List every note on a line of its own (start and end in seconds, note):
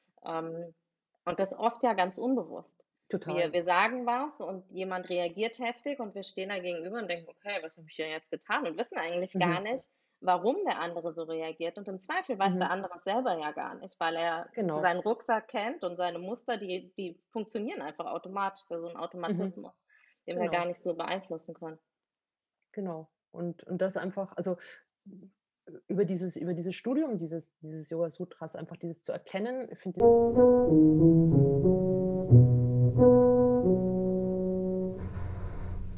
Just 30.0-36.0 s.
30.00 30.33 A#3
30.35 30.67 B3
30.67 30.98 D#3
30.98 31.31 E3
31.32 31.62 C#3
31.62 32.28 F#3
32.30 32.96 B2
32.98 33.63 B3
33.63 34.95 F#3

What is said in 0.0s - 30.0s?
Ähm, und das oft ja ganz unbewusst. Wir Total. wir sagen was und jemand reagiert heftig und wir stehen da gegenüber und denken: „Okay, was habe ich denn jetzt getan?“ Und wissen eigentlich gar Mhm. nicht, warum der andere so reagiert. Und im Zweifel weiß der Mhm. andere es selber ja gar nicht, weil er Genau. seinen Rucksack kennt und seine Muster, die die funktionieren einfach automatisch. So 'n Mhm. Automatismus, den wir gar Genau. nicht so beeinflussen können. Genau. Und und das einfach also, über dieses über dieses Studium dieses dieses Yoga Sutras einfach dieses zu erkennen ich finde